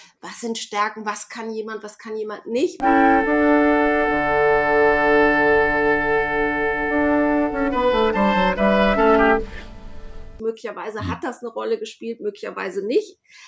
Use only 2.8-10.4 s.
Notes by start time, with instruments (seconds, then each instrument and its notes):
2.80 bassoon C#4, clarinet E4, oboe A4, flute G5
3.22 clarinet D4, bassoon D4, flute F#5
4.09 bassoon D3
6.88 bassoon D4
7.52 bassoon C#4
7.71 bassoon B3, oboe B4
7.91 bassoon A3
8.11 bassoon G3, oboe C5, flute A5
8.34 bassoon F#3
8.56 bassoon G3, oboe B4, flute E5
8.95 bassoon A3, clarinet C#4, oboe A4
9.18 oboe G4